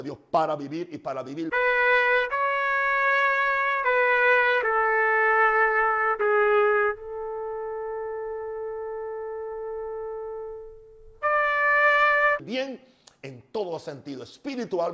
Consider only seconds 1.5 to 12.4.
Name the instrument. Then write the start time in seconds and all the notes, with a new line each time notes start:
trumpet
1.52 B4
2.30 C#5
3.84 B4
4.63 A4
6.19 G#4
6.95 A4
11.22 D5